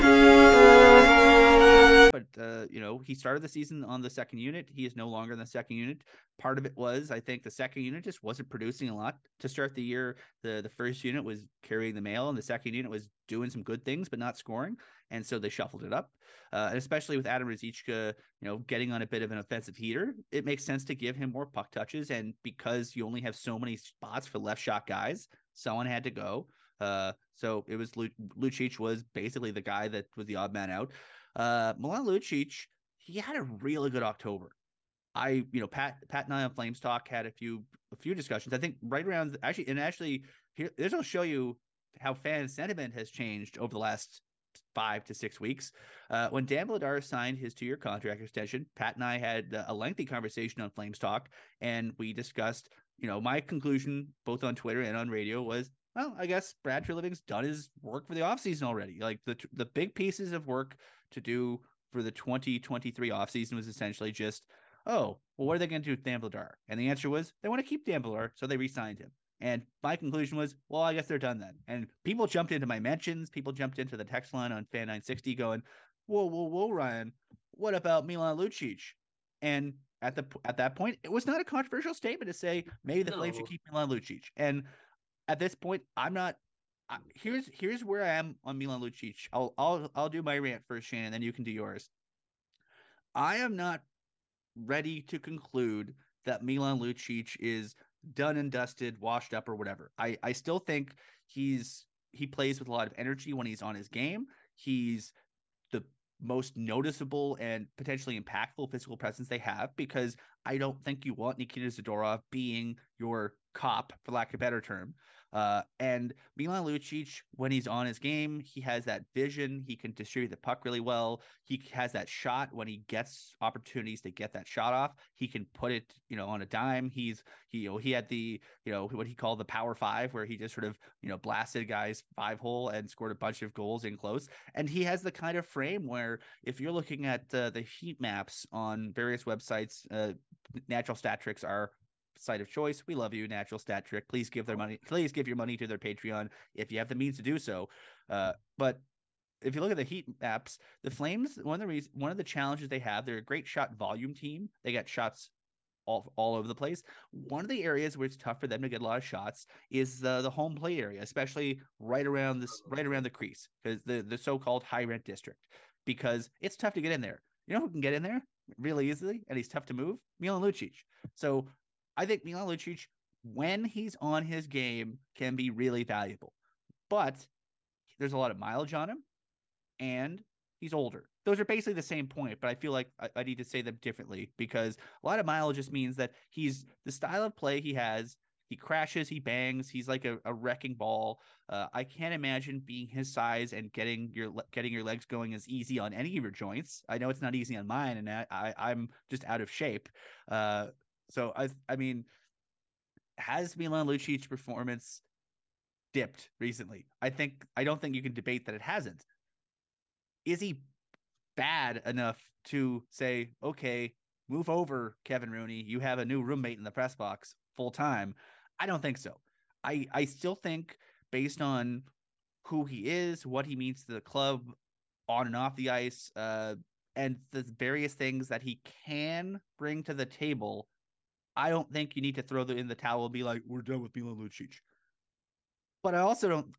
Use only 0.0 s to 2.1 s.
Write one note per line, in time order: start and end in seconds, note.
0.00 2.11 C#4
0.00 0.53 C#4
0.00 1.07 G#4
0.00 1.59 F5
0.53 1.04 B3
1.04 2.10 A#3
1.04 2.11 A#4
1.59 2.11 F#5